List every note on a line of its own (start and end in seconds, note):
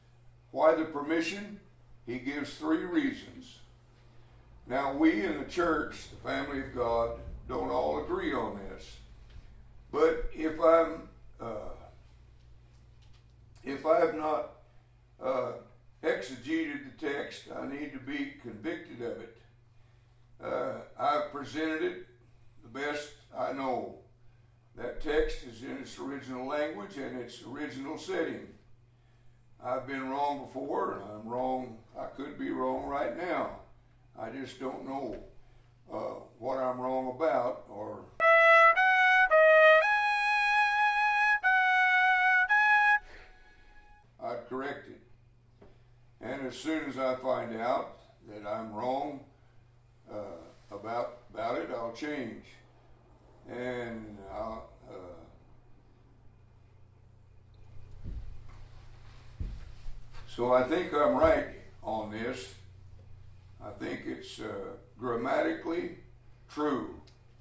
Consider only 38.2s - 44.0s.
38.20 38.73 E5
38.75 39.28 F#5
39.30 39.81 D#5
39.81 41.41 G#5
41.42 42.48 F#5
42.48 43.01 G#5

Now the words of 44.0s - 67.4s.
I'd correct it. And as soon as I find out that I'm wrong uh, about about it, I'll change, and I'll. Uh, so I think I'm right on this. I think it's uh, grammatically true,